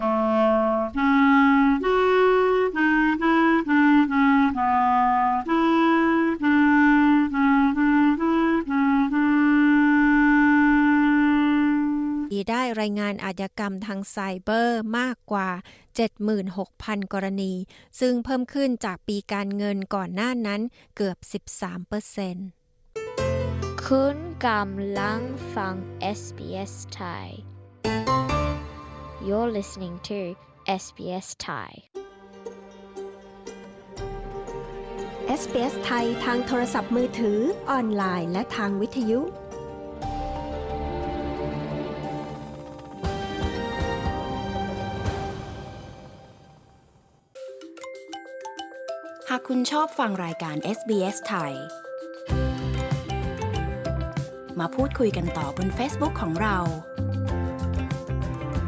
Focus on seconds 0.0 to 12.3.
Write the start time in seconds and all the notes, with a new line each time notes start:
0.00 A3
0.94 C#4
1.80 F#4
2.71 D#4
3.18 E4
3.64 D4
4.07 C#4
4.52 B3
5.45 E4
6.40 D4
7.30 C#4
7.73 D4
8.17 E4
8.66 C#4
9.09 D4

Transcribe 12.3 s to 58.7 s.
ได้รายงานอาชญากรรมทางไซเบอร์มากกว่า 76,000 กรณี ซึ่งเพิ่มขึ้นจากปีการเงินก่อนหน้านั้นเกือบ 13%คุณกำลัง ฟัง SBS Thai You're listening to SBS Thai SBS ไทยทางโทรศัพท์มือถือ ออนไลน์และทางวิทยุ หากคุณชอบฟังรายการ SBS ไทย มาพูดคุยกันต่อบน Facebook ของเรา